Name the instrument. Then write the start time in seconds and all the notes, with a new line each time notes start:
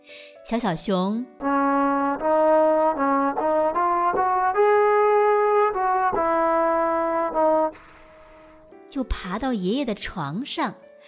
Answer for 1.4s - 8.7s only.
trombone
1.40 C#4
2.19 D#4
2.95 C#4
3.39 D#4
3.74 F4
4.16 F#4
4.54 G#4
5.73 F#4
6.15 E4
7.32 D#4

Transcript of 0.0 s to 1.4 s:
小小熊